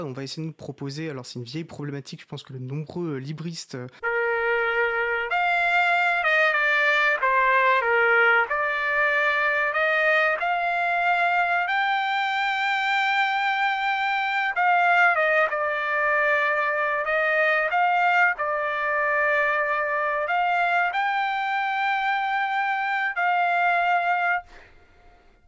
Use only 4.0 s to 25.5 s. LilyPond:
\new Staff \with { instrumentName = "trumpet" } { \time 4/4 \tempo 4 = 94 ais'2 f''4. dis''8 | d''4 c''4 ais'4 d''4~ | d''4 dis''4 f''2 | g''1~ |
g''8 f''4 dis''8 d''2~ | d''8 dis''4 f''4 d''4.~ | d''4. f''4 g''4.~ | g''2 f''2 | }